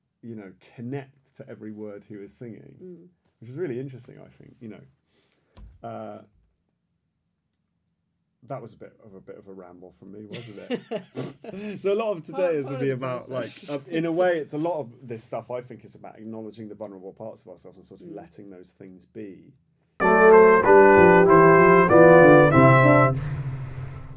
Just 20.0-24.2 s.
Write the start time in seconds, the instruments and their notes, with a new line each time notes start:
20.00 tuba F#3, trombone A3, horn A4, trumpet D5
20.32 trumpet C5
20.64 tuba G3, trombone D4, horn G4, trumpet B4
20.96 tuba F3
21.25 tuba E3, trombone E4, trumpet C5
21.57 tuba F3
21.88 tuba E3, trombone B3, horn F4, trumpet D5
22.21 tuba D3
22.49 tuba C3, trombone C4, horn E4, trumpet E5
22.83 horn D4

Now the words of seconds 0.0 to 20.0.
you know, connect to every word he was singing, Mm. which was really interesting. I think you know. Uh, that was a bit of a bit of a ramble from me, wasn't it? so a lot of today is to be about like, uh, in a way, it's a lot of this stuff. I think is about acknowledging the vulnerable parts of ourselves and sort of Mm. letting those things be.